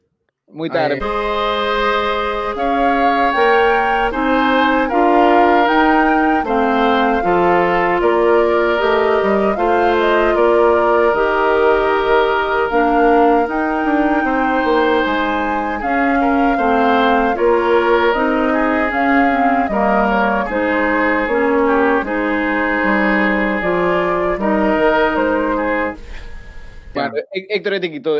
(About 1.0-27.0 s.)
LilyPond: <<
  \new Staff \with { instrumentName = "flute" } { \time 4/4 \tempo 4 = 77 dis''2 f''4 g''4 | gis''4 f''4 g''4 f''4~ | f''4 d''4 dis''4 f''8 dis''8 | d''4 dis''2 f''4 |
g''2 gis''4 f''4~ | f''4 cis''4 dis''4 f''4 | dis''8 cis''8 c''4 cis''4 c''4~ | c''4 d''4 dis''4 c''4 | }
  \new Staff \with { instrumentName = "oboe" } { \time 4/4 c''2 cis''2 | c''4 ais'2 c''4 | a'4 ais'2 c''4 | ais'1~ |
ais'4 c''2 gis'8 ais'8 | c''4 ais'4. gis'4. | ais'4 gis'4. g'8 gis'4~ | gis'2 ais'4. gis'8 | }
  \new Staff \with { instrumentName = "clarinet" } { \time 4/4 gis'2. ais'4 | dis'4 f'4 dis'4 c'4 | f'2 g'4 f'4~ | f'4 g'2 d'4 |
dis'2. cis'4 | c'4 f'4 dis'4 cis'8 c'8 | ais4 dis'4 cis'4 dis'4~ | dis'4 f'4 dis'2 | }
  \new Staff \with { instrumentName = "bassoon" } { \time 4/4 gis2 cis'4 ais4 | c'4 d'4 dis'4 a4 | f4 ais4 a8 g8 a4 | ais4 dis2 ais4 |
dis'8 d'8 c'8 ais8 gis4 cis'4 | a4 ais4 c'4 cis'4 | g4 gis4 ais4 gis4 | g4 f4 g8 dis8 gis4 | }
>>